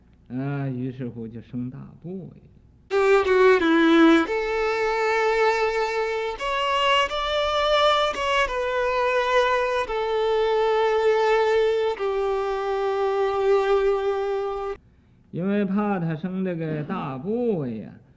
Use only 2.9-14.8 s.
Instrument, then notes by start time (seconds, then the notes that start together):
violin
2.91 G4
3.25 F#4
3.59 E4
4.26 A4
6.39 C#5
7.09 D5
8.15 C#5
8.47 B4
9.87 A4
11.97 G4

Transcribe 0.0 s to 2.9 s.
啊，于是乎就生大怖畏，